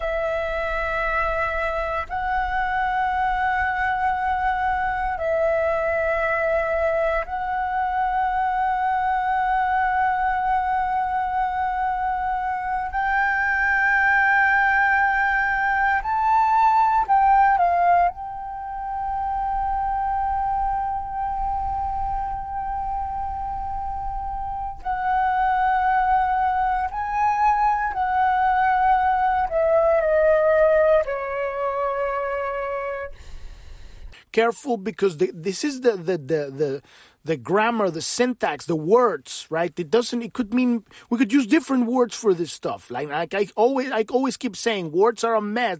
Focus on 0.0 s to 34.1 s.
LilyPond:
\new Staff \with { instrumentName = "flute" } { \time 4/4 \tempo 4 = 58 e''2 fis''2~ | fis''4 e''2 fis''4~ | fis''1~ | fis''8 g''2. a''8~ |
a''8 g''8 f''8 g''2~ g''8~ | g''1 | fis''2 gis''4 fis''4~ | fis''8 e''8 dis''4 cis''2 | }